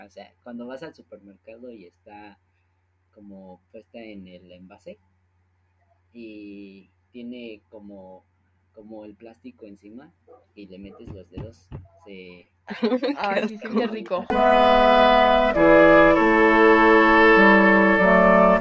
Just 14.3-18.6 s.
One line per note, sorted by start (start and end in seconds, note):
14.30 15.54 G#3
14.30 15.53 B3
14.30 15.52 B4
14.30 15.54 E5
15.54 16.16 E3
15.54 18.00 E4
15.54 16.14 G#4
15.54 16.15 D5
16.14 17.36 A3
16.14 18.59 A4
16.14 17.97 C#5
17.36 17.97 G3
17.97 18.60 F#3
17.97 18.60 A3
17.97 18.59 D5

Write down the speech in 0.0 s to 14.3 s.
O sea, cuando vas al supermercado y está como puesta en el envase y tiene como como el plástico encima y le metes los dedos, se... Ay, sí, siente rico.